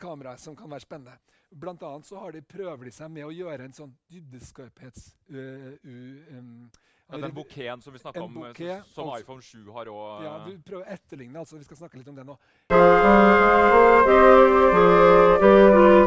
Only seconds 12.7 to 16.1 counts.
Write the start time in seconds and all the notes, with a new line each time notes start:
12.70 F3 G#4 C5 F5
13.02 G3
13.39 G#3
13.71 A#3
14.04 C4 G4 D#5
14.35 D5
14.71 F3 G#4
15.39 G3 G4 B4
15.72 F4